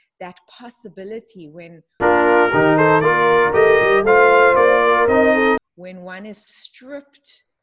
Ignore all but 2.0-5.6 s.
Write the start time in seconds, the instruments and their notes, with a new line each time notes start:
2.00 tuba A#3, trombone D4, horn F4, trumpet A#4
2.52 tuba D#3, trombone D#4, horn G4
2.76 horn A4, trumpet C5
3.00 tuba A#3, trombone F4, horn A#4, trumpet D5
3.53 tuba A3, trombone G4, trumpet D#5
3.80 tuba G3
4.02 tuba A3, trombone F4, horn C5, trumpet F5
4.55 tuba A#3, trumpet D5
4.83 horn A#4
5.07 tuba C4, trombone D#4, trumpet D#5
5.34 horn A4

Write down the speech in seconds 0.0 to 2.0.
that possibility when